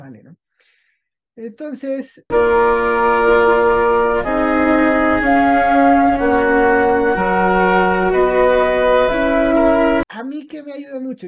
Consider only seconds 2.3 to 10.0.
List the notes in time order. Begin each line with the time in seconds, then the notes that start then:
2.30 A#3 F4 A#4 D5
4.23 C4 D#4 G#4 D#5
5.21 C#4 F5
6.17 A#3 F#4 F#5
7.14 F#3 F#4 A#4
8.11 B3 B4 D#5
9.08 C#4 E4 E5
9.55 A#4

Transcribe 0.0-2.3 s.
vale, ¿no? Entonces,